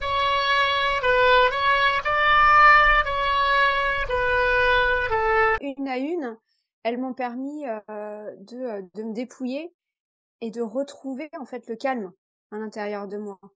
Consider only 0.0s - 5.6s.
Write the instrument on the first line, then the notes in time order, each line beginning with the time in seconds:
oboe
0.00 C#5
1.02 B4
1.50 C#5
2.04 D5
3.05 C#5
4.08 B4
5.09 A4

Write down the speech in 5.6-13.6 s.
une à une, elles m'ont permis euh, de, euh, de me dépouiller et de retrouver en fait le calme à l'intérieur de moi.